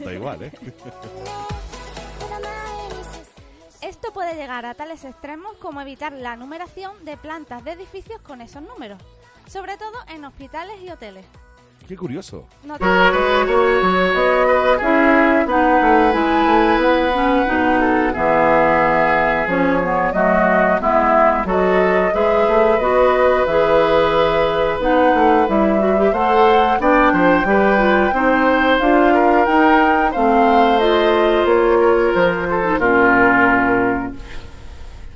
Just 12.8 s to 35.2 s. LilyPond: <<
  \new Staff \with { instrumentName = "flute" } { \time 4/4 \tempo 4 = 90 cis''2 dis''4 e''4 | fis''4 gis''4 fis''2 | e''2 cis''4 dis''4 | e''4 dis''4 e''4 dis''4 |
e''2 fis''4 e''4 | fis''4 g''2. | f''4 g''4 f''4 dis''4 | cis''4 c''4 ais'2 | }
  \new Staff \with { instrumentName = "oboe" } { \time 4/4 ais'8 b'8 cis''4. b'8 gis'4 | b'2.~ b'8 a'8 | gis'2. fis'4 | e'4 a'4 b'2~ |
b'1 | c''4 d''8 c''8 b'4 c''4~ | c''8 ais'4. c''2~ | c''8 ais'4 a'8 f'2 | }
  \new Staff \with { instrumentName = "clarinet" } { \time 4/4 fis'2. e'4 | dis'4 e'4. cis'8 dis'4 | b2 cis'8 b8 a4 | b4 fis'4 gis'4 fis'4 |
gis'2 dis'4 e'8 fis'16 g'16 | a'4 d'4 g'8 f'8 dis'4 | f'4 dis'4 c'4 f'4~ | f'4.~ f'16 dis'16 cis'2 | }
  \new Staff \with { instrumentName = "bassoon" } { \time 4/4 fis8 gis8 ais8 fis8 b4 cis'4 | b8 a8 gis8 a8 b4 b,4 | e2 f4 fis4 | gis4 fis4 gis8 a8 b4 |
e2 b8 a8 g4 | a4 b8 f8 g4 c'4 | d'4 dis'4 a2 | ais4 f4 ais,2 | }
>>